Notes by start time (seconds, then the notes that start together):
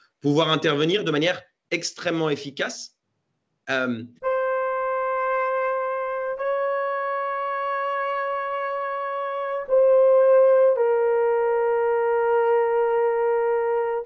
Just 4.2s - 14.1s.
4.22 C5
6.38 C#5
9.68 C5
10.76 A#4